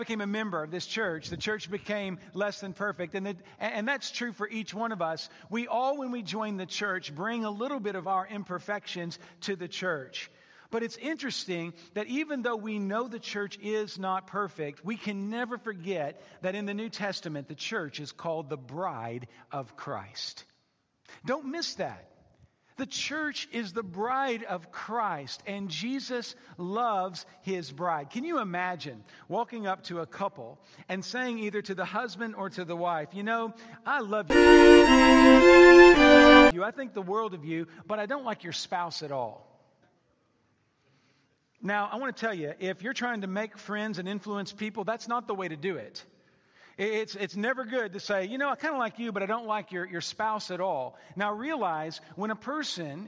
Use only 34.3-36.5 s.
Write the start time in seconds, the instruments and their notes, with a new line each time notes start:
34.30 cello D4, viola F4, violin A#4 A#5
34.85 viola C4, cello E4, violin C5
35.39 viola F4, cello F4, violin A5
35.94 cello B3, viola D4, violin D5 G5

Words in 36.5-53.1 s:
you, I think the world of you, but I don't like your spouse at all? Now, I want to tell you, if you're trying to make friends and influence people, that's not the way to do it. It's, it's never good to say, you know, I kind of like you, but I don't like your, your spouse at all. Now realize when a person,